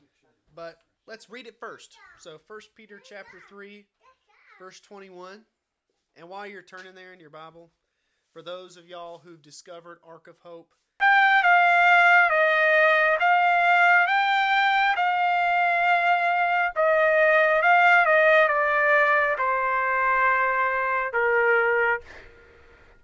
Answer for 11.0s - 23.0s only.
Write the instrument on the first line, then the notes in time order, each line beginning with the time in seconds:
trumpet
11.00 G5
11.43 F5
12.29 D#5
13.19 F5
14.07 G5
14.96 F5
16.75 D#5
17.62 F5
18.05 D#5
18.48 D5
19.38 C5
21.12 A#4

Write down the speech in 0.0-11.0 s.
But let's read it first. So 1 Peter chapter 3 verse 21. And while you're turning there in your Bible, for those of y'all who've discovered Ark of Hope,